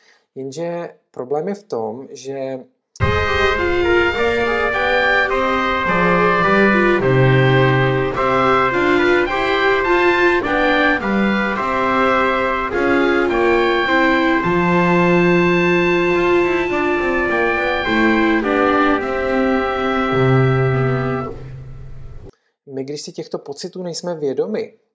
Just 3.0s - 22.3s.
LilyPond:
<<
  \new Staff \with { instrumentName = "oboe" } { \time 4/4 \tempo 4 = 105 dis''4 f''2 g''4 | dis''4 d''2 c''4~ | c''4 e''4 f''4 g''4 | a''4 g''4 f''4 e''4~ |
e''4 f''4 g''2 | a''1~ | a''4 g''2 d''4 | e''1 | }
  \new Staff \with { instrumentName = "trumpet" } { \time 4/4 c''4. ais'8 d''2 | c''2 b'4 g'4~ | g'4 c''4. b'8 c''4~ | c''4 d''4 b'4 c''4~ |
c''4 gis'4 cis''4 c''4~ | c''1 | d''2 c''4 g'4~ | g'1 | }
  \new Staff \with { instrumentName = "viola" } { \time 4/4 gis'8 g'8 f'4 ais'8 gis'8 g'4~ | g'4 gis'4 g'8 f'8 dis'4~ | dis'4 g'4 f'4 g'4 | f'4 d'4 g'2~ |
g'4 f'2 e'4 | f'1~ | f'2 e'4 d'4 | c'2. b4 | }
  \new Staff \with { instrumentName = "double bass" } { \time 4/4 gis2 ais4 b4 | c'4 f4 g4 c4~ | c4 c'4 d'4 e'4 | f'4 b4 g4 c'4~ |
c'4 cis'4 ais4 c'4 | f2. f'8 e'8 | d'8 c'8 ais8 b8 a4 b4 | c'2 c2 | }
>>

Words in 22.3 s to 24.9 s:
my, když si těchto pocitů nejsme vědomi,